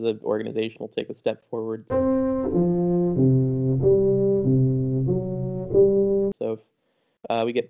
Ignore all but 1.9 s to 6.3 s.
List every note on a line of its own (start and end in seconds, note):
1.90 2.49 C4
2.53 3.16 F3
3.16 3.79 C3
3.81 4.44 G3
4.44 5.07 C3
5.07 5.70 F#3
5.72 6.32 G3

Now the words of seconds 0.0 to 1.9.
as an organization will take a step forward.